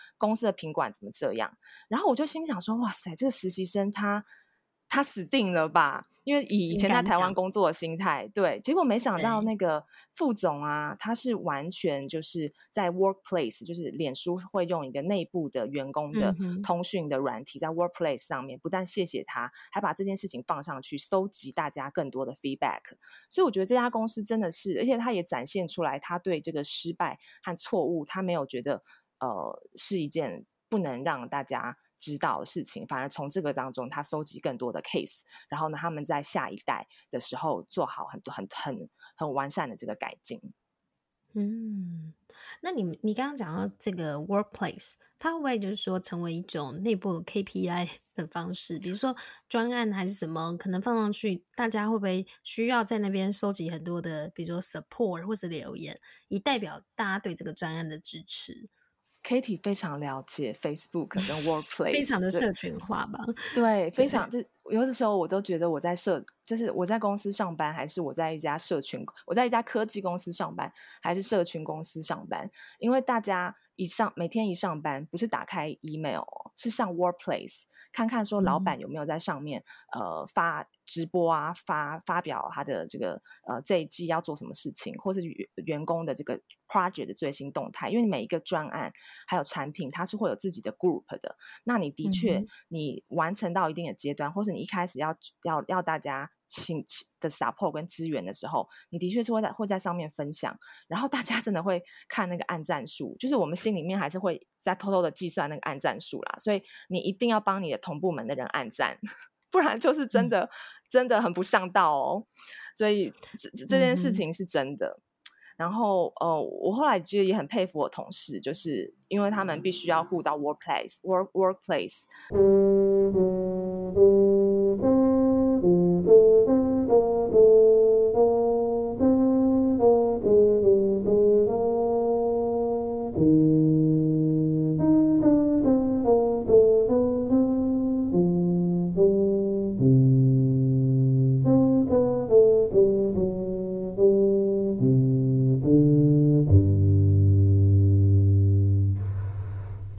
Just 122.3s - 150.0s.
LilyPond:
\new Staff \with { instrumentName = "tuba" } { \time 4/4 \tempo 4 = 72 g4 fis4 g4 c'4 | f8 a8 c'8 ais8 a4 ais4 | c'4 ais8 gis8 g8 gis8 ais4~ | ais4 dis2 dis'8 d'8 |
c'8 ais8 a8 b8 c'4 f4 | g4 c2 c'8 b8 | a8 g8 fis4 g4 c4 | d4 g,2. | }